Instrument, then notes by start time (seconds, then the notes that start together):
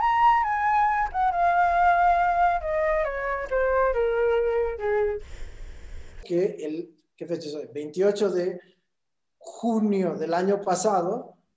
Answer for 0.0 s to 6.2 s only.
flute
0.00 A#5
0.43 G#5
1.12 F#5
1.31 F5
2.61 D#5
3.04 C#5
3.50 C5
3.93 A#4
4.78 G#4